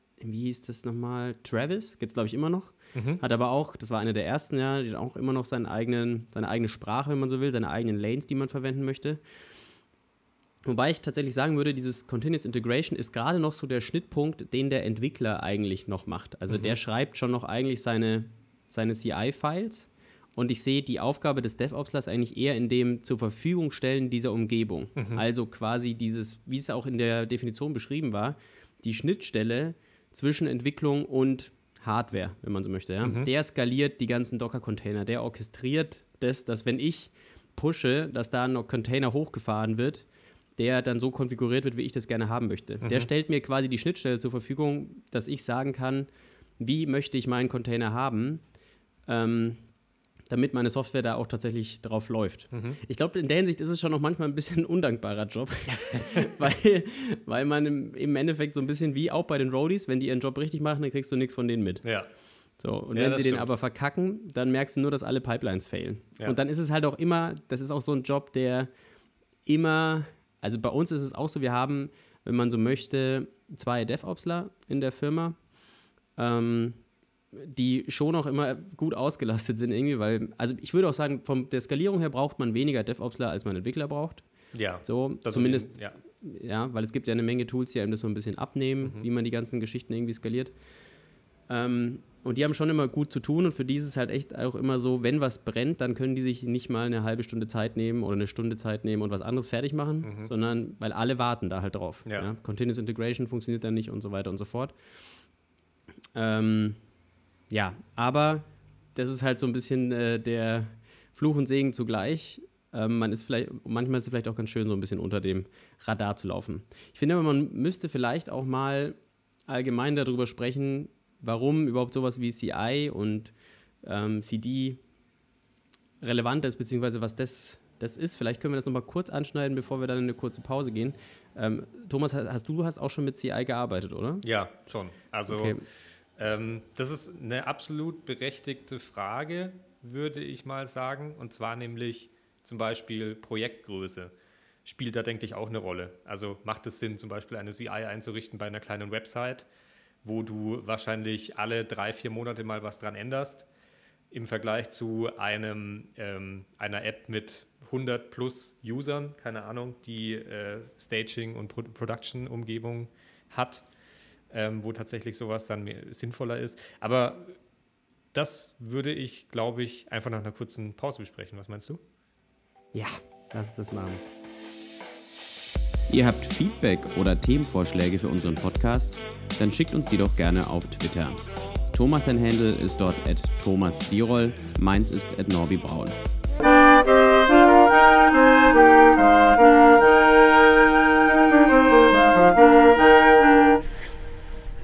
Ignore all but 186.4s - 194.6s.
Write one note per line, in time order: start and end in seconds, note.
186.40 186.83 B3
186.40 186.82 D4
186.40 186.84 D5
186.40 186.84 G5
186.83 187.27 C4
186.83 187.26 G4
186.83 187.47 C5
186.83 187.27 D#5
187.27 187.69 D4
187.27 187.69 F4
187.27 187.69 F5
187.47 188.10 A#4
187.69 189.38 D#4
187.69 188.11 D#4
187.69 188.11 G5
188.11 188.52 C4
188.11 188.54 C5
188.11 188.54 G#5
188.52 188.94 A#3
188.52 188.96 G4
188.52 188.96 G5
188.96 189.36 G#3
188.96 189.37 C5
188.96 189.80 F5
189.36 189.79 A#3
189.36 189.80 D4
189.36 191.47 A#4
189.79 191.06 D#3
189.79 192.34 D#4
189.79 191.91 G5
191.07 191.28 D#4
191.30 191.50 D4
191.47 191.70 C4
191.47 192.32 C5
191.70 191.91 A#3
191.91 192.12 G#3
191.91 192.76 F5
192.14 192.35 F3
192.35 192.77 A#3
192.35 192.73 D4
192.35 193.63 A#4
192.73 193.62 D#3
192.73 193.16 D#4
192.73 193.61 G5
193.17 193.60 D4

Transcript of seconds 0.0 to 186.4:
wie hieß das nochmal? Travis, gibt es glaube ich immer noch. Mhm. Hat aber auch, das war einer der ersten, ja, die hat auch immer noch seinen eigenen, seine eigene Sprache, wenn man so will, seine eigenen Lanes, die man verwenden möchte. Wobei ich tatsächlich sagen würde, dieses Continuous Integration ist gerade noch so der Schnittpunkt, den der Entwickler eigentlich noch macht. Also mhm. der schreibt schon noch eigentlich seine, seine CI-Files und ich sehe die Aufgabe des DevOpslers eigentlich eher in dem zur Verfügung stellen dieser Umgebung. Mhm. Also quasi dieses, wie es auch in der Definition beschrieben war, die Schnittstelle zwischen Entwicklung und Hardware, wenn man so möchte. Ja? Mhm. Der skaliert die ganzen Docker-Container, der orchestriert das, dass wenn ich pushe, dass da ein Container hochgefahren wird, der dann so konfiguriert wird, wie ich das gerne haben möchte. Mhm. Der stellt mir quasi die Schnittstelle zur Verfügung, dass ich sagen kann, wie möchte ich meinen Container haben, ähm, damit meine Software da auch tatsächlich drauf läuft. Mhm. Ich glaube, in der Hinsicht ist es schon noch manchmal ein bisschen ein undankbarer Job, weil, weil man im, im, Endeffekt so ein bisschen wie auch bei den Roadies, wenn die ihren Job richtig machen, dann kriegst du nichts von denen mit. Ja. So, und ja, wenn sie stimmt. den aber verkacken, dann merkst du nur, dass alle Pipelines failen. Ja. Und dann ist es halt auch immer, das ist auch so ein Job, der immer also bei uns ist es auch so, wir haben, wenn man so möchte, zwei DevOpsler in der Firma, ähm, die schon auch immer gut ausgelastet sind irgendwie, weil, also ich würde auch sagen, von der Skalierung her braucht man weniger DevOpsler, als man Entwickler braucht. Ja. So, zumindest, ja. ja. weil es gibt ja eine Menge Tools, die einem das so ein bisschen abnehmen, mhm. wie man die ganzen Geschichten irgendwie skaliert. Ähm, und die haben schon immer gut zu tun und für die ist es halt echt auch immer so, wenn was brennt, dann können die sich nicht mal eine halbe Stunde Zeit nehmen oder eine Stunde Zeit nehmen und was anderes fertig machen, mhm. sondern weil alle warten da halt drauf. Ja. Ja? Continuous Integration funktioniert dann nicht und so weiter und so fort. Ähm, ja, aber das ist halt so ein bisschen äh, der Fluch und Segen zugleich. Ähm, man ist vielleicht, manchmal ist es vielleicht auch ganz schön, so ein bisschen unter dem Radar zu laufen. Ich finde, man müsste vielleicht auch mal allgemein darüber sprechen, warum überhaupt sowas wie CI und ähm, CD relevant ist, beziehungsweise was das das ist, vielleicht können wir das nochmal kurz anschneiden, bevor wir dann in eine kurze Pause gehen. Ähm, Thomas, hast du hast auch schon mit CI gearbeitet, oder? Ja, schon. Also okay. ähm, das ist eine absolut berechtigte Frage, würde ich mal sagen. Und zwar nämlich zum Beispiel Projektgröße spielt da, denke ich, auch eine Rolle. Also macht es Sinn, zum Beispiel eine CI einzurichten bei einer kleinen Website, wo du wahrscheinlich alle drei, vier Monate mal was dran änderst, im Vergleich zu einem, ähm, einer App mit 100 plus Usern, keine Ahnung, die äh, Staging und Pro Production-Umgebung hat, ähm, wo tatsächlich sowas dann sinnvoller ist. Aber das würde ich, glaube ich, einfach nach einer kurzen Pause besprechen. Was meinst du? Ja, lass uns das machen. Ihr habt Feedback oder Themenvorschläge für unseren Podcast? Dann schickt uns die doch gerne auf Twitter. Thomas sein Handle ist dort at Thomas Dierol, meins ist at Norby Braun.